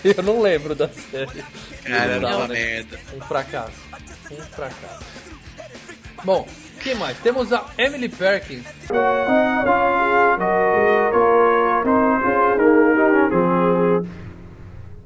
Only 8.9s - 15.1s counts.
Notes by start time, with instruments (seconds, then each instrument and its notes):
8.90 tuba A#3, trombone F#4, horn C#5, trumpet F#5
9.27 tuba C4, trombone D#4, horn D#5
9.60 tuba C#4, horn C#5, trumpet F5
9.66 trombone F4
9.99 horn G#4
10.36 tuba F#3, trombone F#4, horn A#4, trumpet D#5
10.73 tuba G#3
11.11 tuba A#3, trombone F4, trumpet C#5
11.83 tuba C4, trombone D#4, trumpet C5
12.21 tuba C#4, trombone F4, horn G#4
12.55 trombone A#3, tuba D#4, trumpet A#4
12.93 trombone D#4, horn G4
13.12 trombone C#4
13.30 tuba F3, trombone C4, trumpet G#4, horn G#4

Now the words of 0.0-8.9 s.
Eu não lembro da série. Cara, era uma né? merda. Um fracasso. Um fracasso. Bom, que mais? Temos a Emily Perkins,